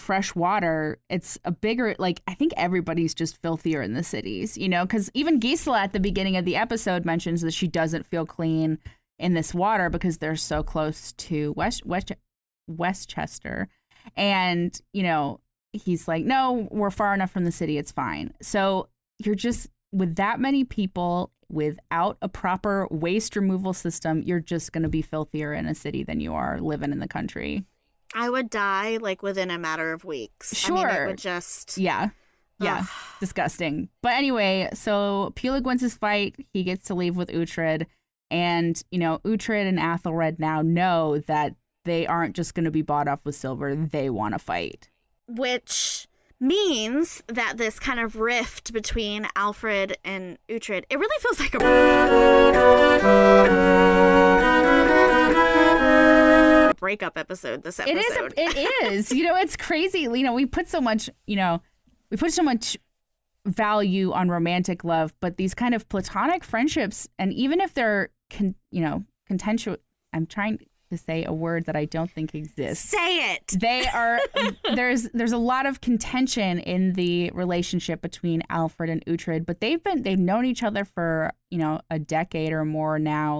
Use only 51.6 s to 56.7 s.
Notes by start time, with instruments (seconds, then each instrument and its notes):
51.60 bassoon B3, cello D4, flute F#4, clarinet B4
52.07 bassoon A#3, cello C#4, clarinet C#5
52.53 bassoon B3, cello B3, clarinet D5
52.78 cello D4
52.99 bassoon G3, cello G4, flute B4, clarinet E5
53.45 bassoon F#3, cello C#4, flute A#4, clarinet F#5
54.40 bassoon B3, cello D#4, flute B4
54.62 bassoon C#4, cello E4
54.87 bassoon D#4, cello F#4
55.08 bassoon B3, cello D#4
55.33 cello E4, bassoon E4, clarinet G#5
55.53 bassoon D#4
55.76 bassoon C4, cello D#4, flute D#5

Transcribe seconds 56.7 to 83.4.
breakup episode. This episode, It is. A, it is. You know, it's crazy. You know, we put so much. You know, we put so much value on romantic love, but these kind of platonic friendships, and even if they're, con, you know, contentious. I'm trying to say a word that I don't think exists. say it. They are. there's there's a lot of contention in the relationship between Alfred and Uhtred, but they've been they've known each other for you know a decade or more now.